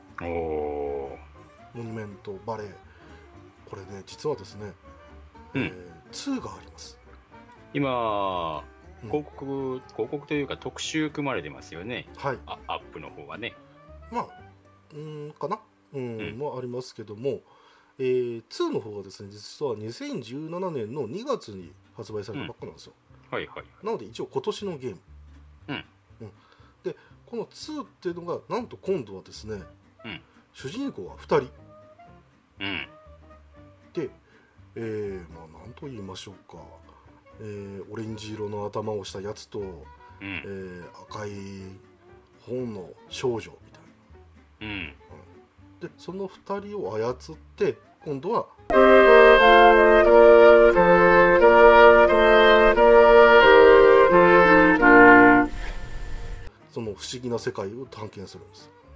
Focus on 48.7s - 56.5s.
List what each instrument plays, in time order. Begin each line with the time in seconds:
48.70 bassoon C4, clarinet G4, oboe C5, flute D#5
49.05 bassoon A#3
49.37 bassoon A3, clarinet F4, flute F5
49.74 flute D#5
50.04 bassoon A#3, oboe A#4, flute D5
50.74 bassoon F3, oboe A4, flute C5
51.39 bassoon A#3, oboe A#4, flute D5
52.06 bassoon A3, oboe C5, flute D#5
52.74 bassoon A#3, oboe A#4, flute D5
53.40 bassoon D#3, clarinet G4, flute C5
54.08 bassoon F3, clarinet F4, oboe A4
54.44 clarinet D#4
54.76 bassoon A#2, clarinet D4, oboe F4, flute A#4